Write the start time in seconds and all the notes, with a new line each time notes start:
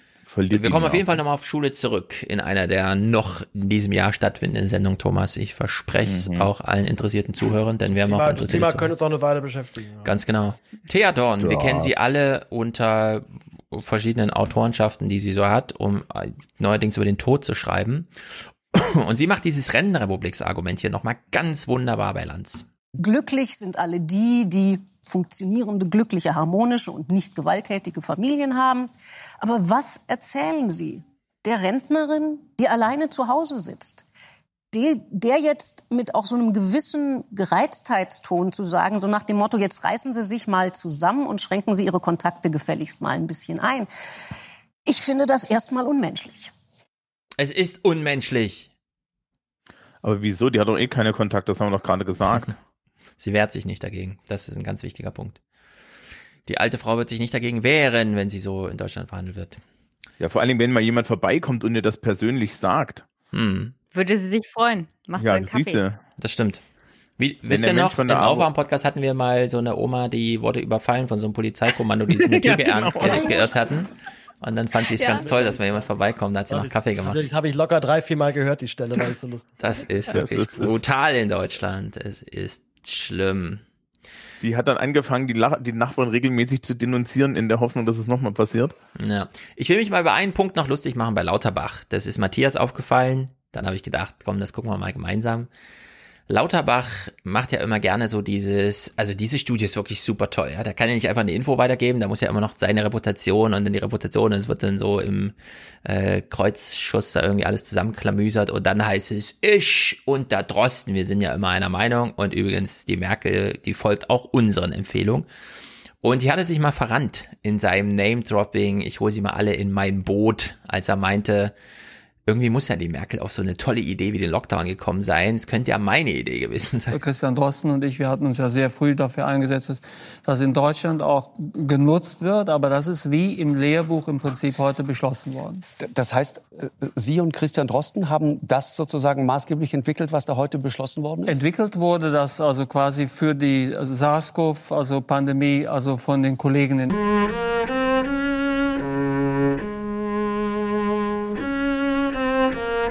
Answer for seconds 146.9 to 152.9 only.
146.90 G#3
147.29 A#3
147.68 C4
148.05 C#4
148.79 C#3
149.60 G#3
151.40 C#4
152.13 C4
152.52 A#3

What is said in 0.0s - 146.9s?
verliert. Wir kommen auf jeden Fall nochmal auf Schule zurück in einer der noch in diesem Jahr stattfindenden Sendungen, Thomas. Ich verspreche es mhm. auch allen interessierten Zuhörern, denn wir haben auch interessierte Das Thema können uns auch eine Weile beschäftigen. Ja. Ganz genau. Thea Dorn, ja. wir kennen sie alle unter verschiedenen Autorenschaften, die sie so hat, um neuerdings über den Tod zu schreiben. Und sie macht dieses Rentenrepubliks-Argument hier nochmal ganz wunderbar bei Lanz. Glücklich sind alle die, die funktionierende, glückliche, harmonische und nicht gewalttätige Familien haben. Aber was erzählen Sie der Rentnerin, die alleine zu Hause sitzt? Der, der jetzt mit auch so einem gewissen Gereiztheitston zu sagen, so nach dem Motto, jetzt reißen Sie sich mal zusammen und schränken Sie Ihre Kontakte gefälligst mal ein bisschen ein. Ich finde das erstmal unmenschlich. Es ist unmenschlich. Aber wieso? Die hat doch eh keine Kontakte, das haben wir doch gerade gesagt. Sie wehrt sich nicht dagegen. Das ist ein ganz wichtiger Punkt. Die alte Frau wird sich nicht dagegen wehren, wenn sie so in Deutschland verhandelt wird. Ja, vor allem, wenn mal jemand vorbeikommt und ihr das persönlich sagt. Hm. Würde sie sich freuen. Macht ja, einen Kaffee. Sie. Das stimmt. Wie, wisst ihr noch, im Aufwärm-Podcast hatten wir mal so eine Oma, die wurde überfallen von so einem Polizeikommando, die sich Tür ja, genau. ge geirrt hatten. Und dann fand sie es ja. ganz toll, dass mal jemand vorbeikommt, da hat sie noch Kaffee gemacht. Das habe ich locker drei, vier Mal gehört, die Stelle, weil ich so lustig Das ist wirklich brutal in Deutschland. Es ist schlimm. Die hat dann angefangen, die, die Nachbarn regelmäßig zu denunzieren, in der Hoffnung, dass es nochmal passiert. Ja. Ich will mich mal über einen Punkt noch lustig machen bei Lauterbach. Das ist Matthias aufgefallen. Dann habe ich gedacht, komm, das gucken wir mal gemeinsam. Lauterbach macht ja immer gerne so dieses, also diese Studie ist wirklich super toll, ja. Da kann er nicht einfach eine Info weitergeben, da muss ja immer noch seine Reputation und dann die Reputation, es wird dann so im äh, Kreuzschuss da irgendwie alles zusammenklamüsert und dann heißt es ich und der Drosten, wir sind ja immer einer Meinung und übrigens die Merkel, die folgt auch unseren Empfehlungen. Und die hatte sich mal verrannt in seinem Name-Dropping, ich hole sie mal alle in mein Boot, als er meinte, irgendwie muss ja die Merkel auf so eine tolle Idee wie den Lockdown gekommen sein. Es könnte ja meine Idee gewesen sein. Christian Drosten und ich, wir hatten uns ja sehr früh dafür eingesetzt, dass das in Deutschland auch genutzt wird. Aber das ist wie im Lehrbuch im Prinzip heute beschlossen worden. Das heißt, äh, Sie und Christian Drosten haben das sozusagen maßgeblich entwickelt, was da heute beschlossen worden ist? Entwickelt wurde das also quasi für die SARS-CoV, also Pandemie, also von den Kollegen in